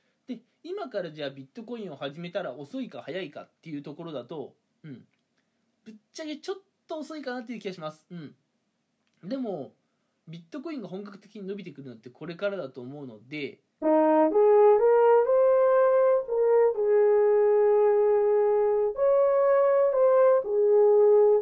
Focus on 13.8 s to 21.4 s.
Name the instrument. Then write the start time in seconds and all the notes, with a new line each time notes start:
horn
13.81 D#4
14.31 G#4
14.79 A#4
15.25 C5
16.27 A#4
16.74 G#4
18.95 C#5
19.92 C5
20.44 G#4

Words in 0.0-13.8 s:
で今からじゃあビットコインを始めたら遅いか早いかっていうところだと、うん、ぶっちゃけちょっと遅いかなっていう気がします、うん、でもビットコインが本格的に伸びてくるのってこれからだと思うので